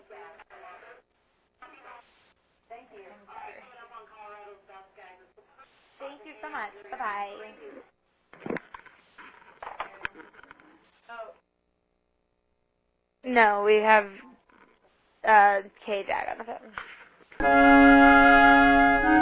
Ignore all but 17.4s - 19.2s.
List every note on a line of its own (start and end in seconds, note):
17.40 19.19 C#3
17.40 19.02 C#4
17.40 19.21 G#4
17.40 18.99 F5
19.01 19.21 D#4
19.01 19.21 F#5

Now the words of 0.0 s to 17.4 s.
Thank you so much. Bye-bye. Oh. No, we have uh, K Jag on the phone.